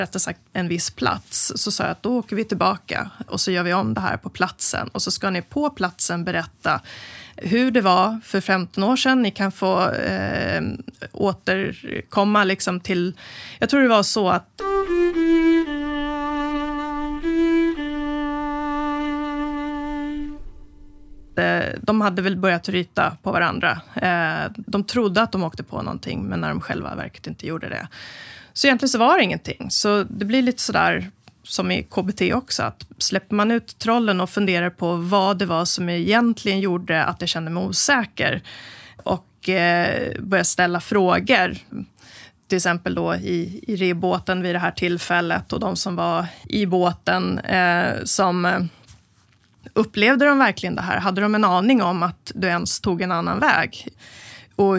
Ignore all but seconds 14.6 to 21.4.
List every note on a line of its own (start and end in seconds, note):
14.60 14.86 G4
14.87 15.13 F4
15.14 15.65 E4
15.65 17.22 D4
17.22 17.74 E4
17.76 20.37 D4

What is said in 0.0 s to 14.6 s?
rättare sagt en viss plats, så sa jag att då åker vi tillbaka och så gör vi om det här på platsen. Och så ska ni på platsen berätta hur det var för 15 år sedan. Ni kan få eh, återkomma liksom till... Jag tror det var så att